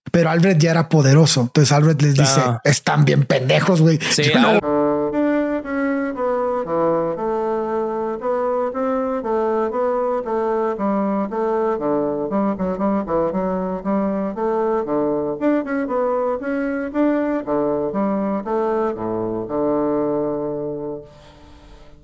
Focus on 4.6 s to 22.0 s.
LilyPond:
\new Staff \with { instrumentName = "bassoon" } { \time 4/4 \tempo 4 = 117 d4 d'4 cis'4 b4 | e4 a2 b4 | c'4 a4 b4 a4 | g4 a4 d4 g8 fis8 |
g8 e8 fis4 g4 a4 | d4 d'8 cis'8 b4 cis'4 | d'4 d4 g4 a4 | a,4 d2. | }